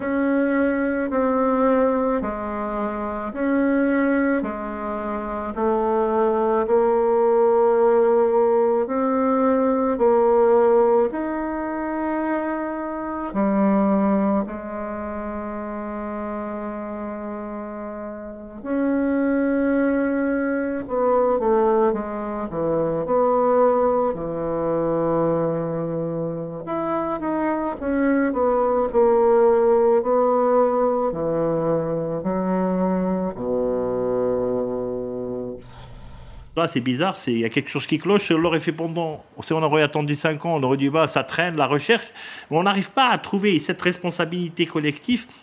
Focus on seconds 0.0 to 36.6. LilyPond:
\new Staff \with { instrumentName = "bassoon" } { \time 4/4 \tempo 4 = 54 cis'4 c'4 gis4 cis'4 | gis4 a4 ais2 | c'4 ais4 dis'2 | g4 gis2.~ |
gis8. cis'2 b8 a8 gis16~ | gis16 e8 b4 e2~ e16 | e'8 dis'8 cis'8 b8 ais4 b4 | e4 fis4 b,2 | }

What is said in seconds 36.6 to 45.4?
ah c'est bizarre, il y a quelque chose qui cloche. Si on l'aurait fait pendant, si on aurait attendu cinq ans, on aurait dit bah ça traîne la recherche. Mais on n'arrive pas à trouver cette responsabilité collective